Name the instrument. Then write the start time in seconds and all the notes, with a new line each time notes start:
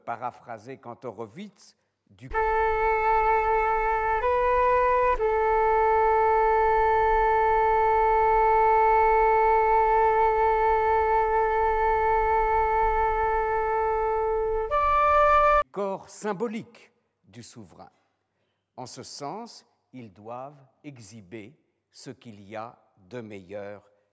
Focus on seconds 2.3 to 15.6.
flute
2.33 A4
4.21 B4
5.18 A4
14.70 D5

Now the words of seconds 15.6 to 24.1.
corps symbolique du souverain. En ce sens, ils doivent exhiber ce qu'il y a de meilleur